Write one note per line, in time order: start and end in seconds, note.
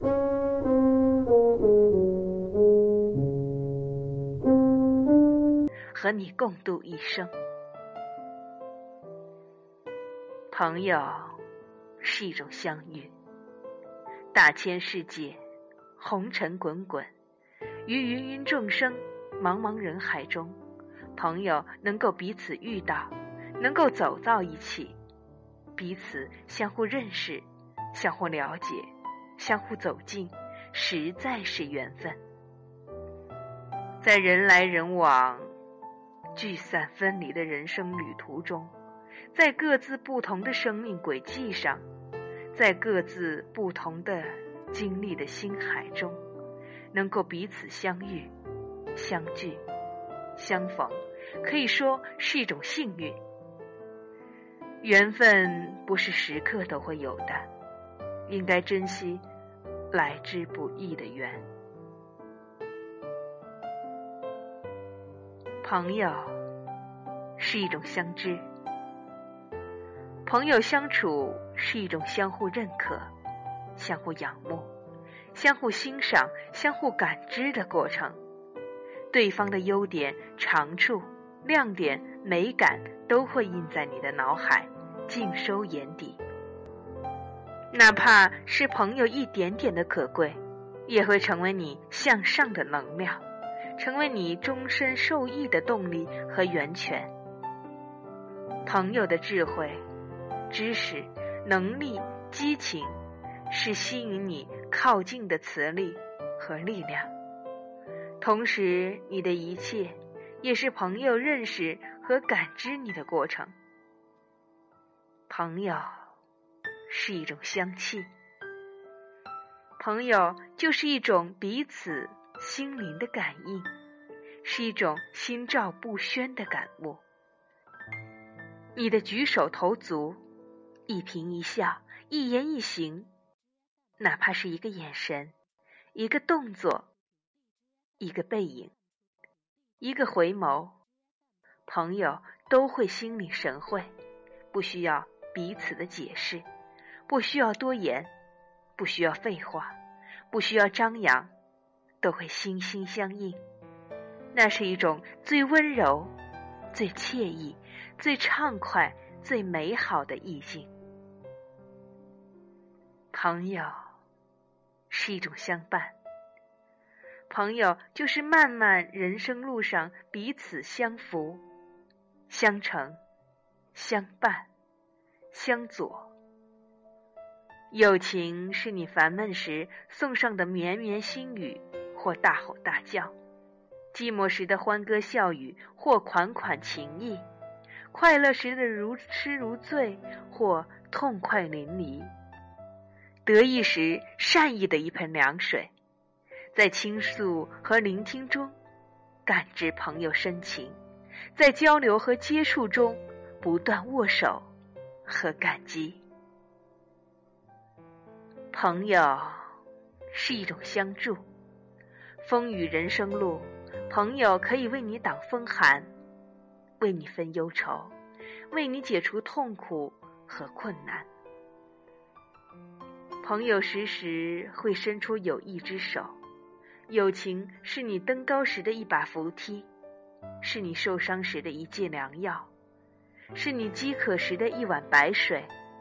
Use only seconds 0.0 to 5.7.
0.02 0.63 C#4
0.63 1.26 C4
1.26 1.58 A#3
1.61 1.91 G#3
1.91 2.53 F#3
2.53 3.14 G#3
3.14 4.40 C#3
4.44 5.06 C4
5.06 5.68 D4